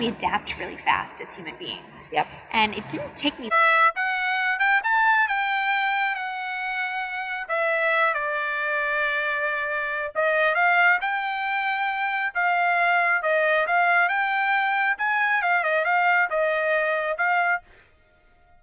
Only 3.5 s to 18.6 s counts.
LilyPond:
\new Staff \with { instrumentName = "trumpet" } { \time 4/4 \tempo 4 = 136 e''4 fis''4. g''8 a''4 | g''2 fis''2~ | fis''4 e''4. d''4.~ | d''2. dis''4 |
f''4 g''2. | f''2 dis''4 f''4 | g''2 gis''4 f''8 dis''8 | f''4 dis''2 f''4 | }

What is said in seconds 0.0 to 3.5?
we adapt really fast as human beings. Yep. And it didn't take me